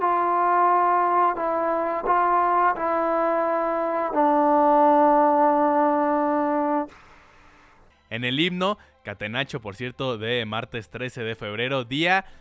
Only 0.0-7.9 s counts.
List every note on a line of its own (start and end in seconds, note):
0.00 1.35 F4
1.35 2.04 E4
2.06 2.75 F4
2.75 4.13 E4
4.13 6.88 D4